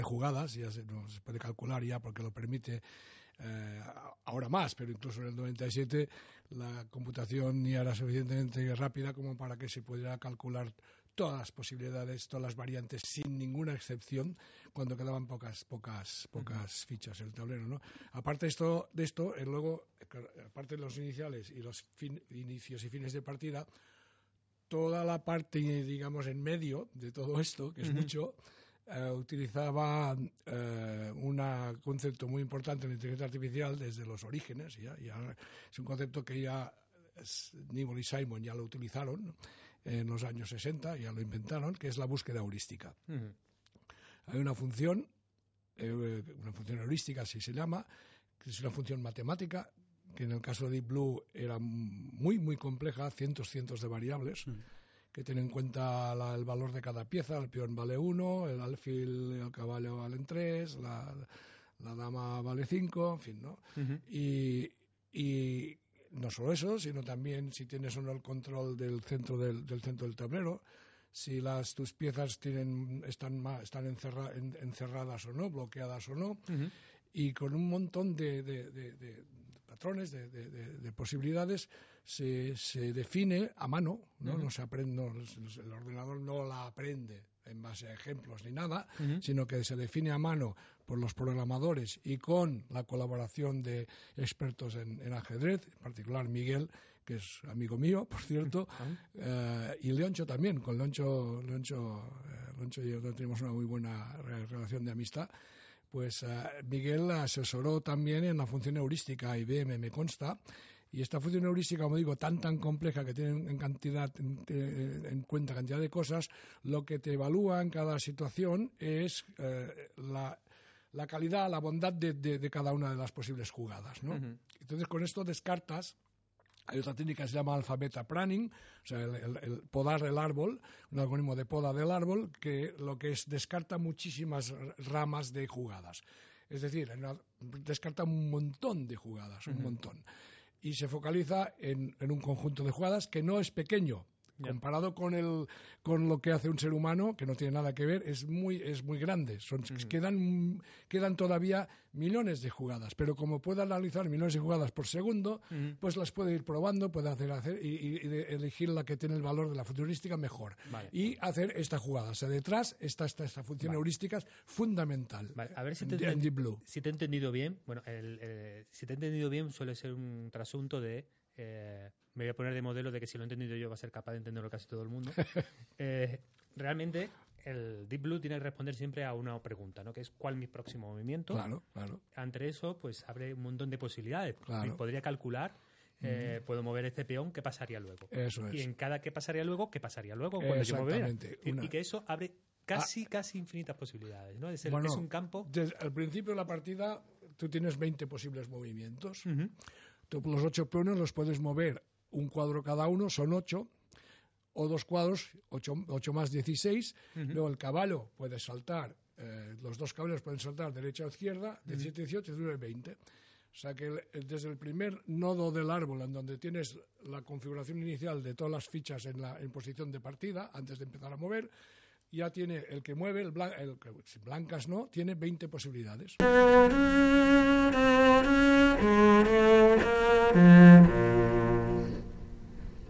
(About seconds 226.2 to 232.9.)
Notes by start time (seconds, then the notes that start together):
226.20 B3
226.70 C#4
227.73 C4
228.24 C#4
228.80 G#3
229.25 A3
229.82 A#3
230.34 F3
230.86 A#2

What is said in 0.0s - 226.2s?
jugadas, ya se, no, se puede calcular ya porque lo permite eh, ahora más, pero incluso en el 97 la computación ya era suficientemente rápida como para que se pudiera calcular todas las posibilidades, todas las variantes, sin ninguna excepción, cuando quedaban pocas, pocas, pocas fichas en el tablero, ¿no? Aparte de esto, de esto eh, luego, aparte de los iniciales y los fin, inicios y fines de partida, toda la parte, digamos, en medio de todo esto, que es uh -huh. mucho, Uh, utilizaba uh, un concepto muy importante en la inteligencia artificial desde los orígenes. Ya, ya es un concepto que ya Nibble y Simon ya lo utilizaron en los años 60, ya lo inventaron, que es la búsqueda heurística. Uh -huh. Hay una función, eh, una función heurística, así se llama, que es una función matemática que en el caso de Deep Blue era muy, muy compleja, cientos, cientos de variables. -huh que tiene en cuenta la, el valor de cada pieza, el peón vale 1, el alfil, el caballo valen 3, la, la, dama vale 5, en fin, ¿no? Y, y, no solo eso, sino también si tienes o no el control del centro del, del centro del tablero, si las tus piezas tienen están están encerra, en, encerradas o no, bloqueadas o no, uh -huh. y con un montón de, de, de, de patrones, de, posibilidades, se, se, define a mano, no, uh -huh. no se aprende, no, el ordenador no la aprende en base a ejemplos ni nada, uh -huh. sino que se define a mano por los programadores y con la colaboración de expertos en, en ajedrez, en particular Miguel, que es amigo mío, por cierto, uh -huh. uh, y Leoncho también. Con Leoncho, Leoncho, uh, Leoncho y yo tenemos una muy buena relación de amistad. Pues uh, Miguel asesoró también en la función heurística IBM, me consta, y esta función heurística, como digo, tan tan compleja que tiene en cantidad en, en, cuenta cantidad de cosas, lo que te evalúa en cada situación es eh, la, la, calidad, la bondad de, de, de, cada una de las posibles jugadas, ¿no? Uh -huh. Entonces con esto descartas hay otra técnica que se llama alfabeta planning, o sea, el, el, el, podar el árbol, un algoritmo de poda del árbol, que lo que es descarta muchísimas ramas de jugadas. Es decir, descarta un montón de jugadas, un uh -huh. montón y se focaliza en, en, un conjunto de jugadas que no es pequeño. Yeah. Comparado con, el, con lo que hace un ser humano, que no tiene nada que ver, es muy, es muy grande. Son, uh -huh. quedan, quedan todavía millones de jugadas, pero como puede analizar millones de jugadas por segundo, uh -huh. pues las puede ir probando, puede hacer, hacer y, y, elegir la que tiene el valor de la función heurística mejor. Vale. Y hacer esta jugada. O sea, detrás está esta, esta función vale. heurística es fundamental. Vale. A ver si te, en, en Deep Blue. si te he entendido bien. Bueno, el, eh, si te he entendido bien, suele ser un trasunto de eh, me voy a poner de modelo de que si lo he entendido yo va a ser capaz de entenderlo casi todo el mundo. eh, realmente, el Deep Blue tiene que responder siempre a una pregunta, ¿no? Que es ¿cuál es mi próximo movimiento? Claro, claro. Ante eso, pues abre un montón de posibilidades. Claro. Podría calcular eh, puedo mover este peón, ¿qué pasaría luego? Eso es. Y en cada qué pasaría luego, ¿qué pasaría luego cuando yo moviera? Una... Y que eso abre casi, ah. casi infinitas posibilidades, ¿no? Es, el, bueno, es un campo... Desde al principio de la partida tú tienes 20 posibles movimientos. Uh -huh. Tú los ocho peones los puedes mover un cuadro cada uno, son ocho, o dos cuadros, ocho, ocho más 16. Uh -huh. Luego el caballo puede saltar, eh, los dos caballos pueden saltar derecha o izquierda, 17, 18, 19, 20. O sea que desde el primer nodo del árbol, en donde tienes la configuración inicial de todas las fichas en, la, en posición de partida, antes de empezar a mover, ya tiene el que mueve, el, blan, el que blancas no, tiene 20 posibilidades.